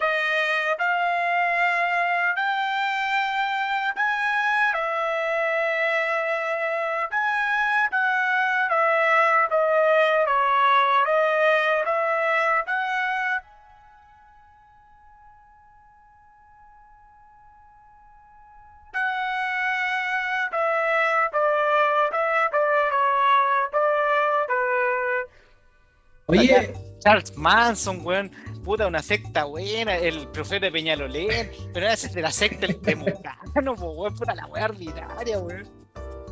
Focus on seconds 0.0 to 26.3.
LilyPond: \new Staff \with { instrumentName = "trumpet" } { \time 4/4 \tempo 4 = 76 dis''4 f''2 g''4~ | g''4 gis''4 e''2~ | e''4 gis''4 fis''4 e''4 | dis''4 cis''4 dis''4 e''4 |
fis''4 gis''2.~ | gis''1 | fis''2 e''4 d''4 | e''8 d''8 cis''4 d''4 b'4 | }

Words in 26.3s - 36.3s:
Oye, ya- Charles Manson, weón. Puta, una secta buena. El profeta de Peñalolén. Pero ese es de la secta del temucano, weón. Puta, la weá ordinaria, weón.